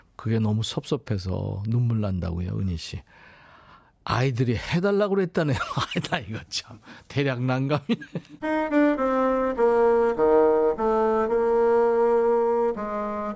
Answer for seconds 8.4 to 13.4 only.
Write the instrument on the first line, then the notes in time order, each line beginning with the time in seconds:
bassoon
8.42 D#4
8.70 D4
8.96 C4
9.56 A#3
10.16 D#3
10.77 A3
11.28 A#3
12.75 G#3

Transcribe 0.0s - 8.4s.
그게 너무 섭섭해서 눈물 난다고요 은희 씨 아이들이 해달라고 그랬다네요 아나 이거 참 대략 난감이네